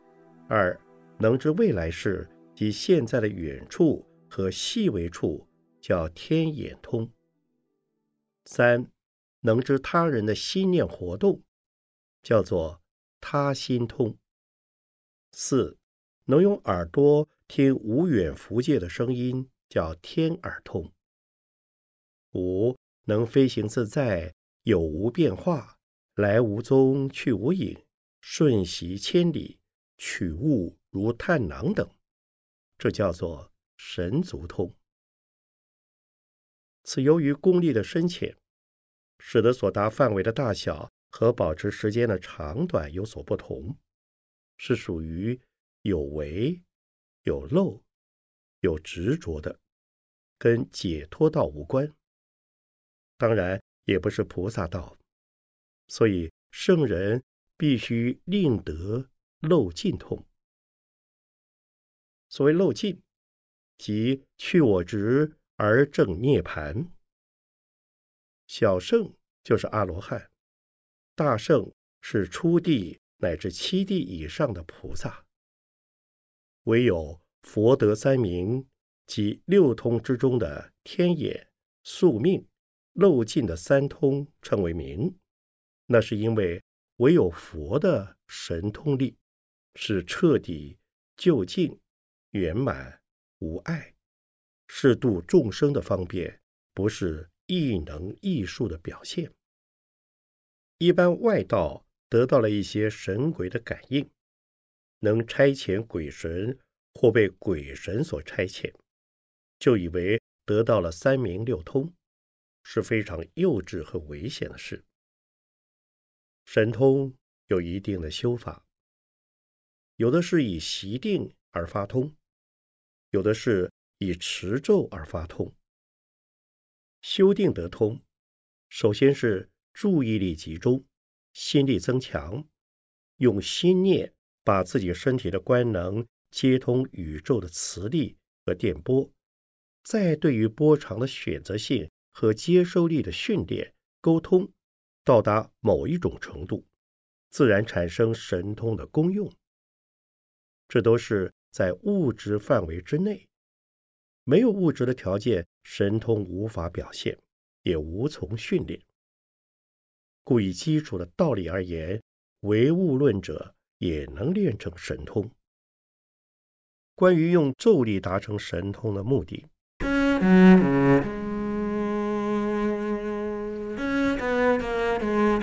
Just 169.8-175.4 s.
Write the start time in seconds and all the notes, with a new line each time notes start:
169.82 C#4
170.20 F#3
170.61 C#3
171.02 G#3
173.77 C#4
174.19 B3
174.60 A#3
175.00 G#3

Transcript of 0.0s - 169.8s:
二能知未来事及现在的远处和细微处，叫天眼通；三能知他人的心念活动，叫做他心通；四能用耳朵听无远弗界的声音，叫天耳通；五能飞行自在，有无变化，来无踪，去无影，瞬息千里。取物如探囊等，这叫做神足通。此由于功力的深浅，使得所达范围的大小和保持时间的长短有所不同，是属于有为、有漏、有执着的，跟解脱道无关。当然，也不是菩萨道，所以圣人必须令得。漏尽通，所谓漏尽，即去我执而正涅盘。小圣就是阿罗汉，大圣是初地乃至七地以上的菩萨。唯有佛得三明及六通之中的天眼、宿命、漏尽的三通称为明，那是因为唯有佛的神通力。是彻底、究竟、圆满、无碍，是度众生的方便，不是异能异术的表现。一般外道得到了一些神鬼的感应，能差遣鬼神或被鬼神所差遣，就以为得到了三明六通，是非常幼稚和危险的事。神通有一定的修法。有的是以习定而发通，有的是以持咒而发通。修定得通，首先是注意力集中，心力增强，用心念把自己身体的官能接通宇宙的磁力和电波，再对于波长的选择性和接收力的训练沟通，到达某一种程度，自然产生神通的功用。这都是在物质范围之内，没有物质的条件，神通无法表现，也无从训练。故以基础的道理而言，唯物论者也能练成神通。关于用咒力达成神通的目的，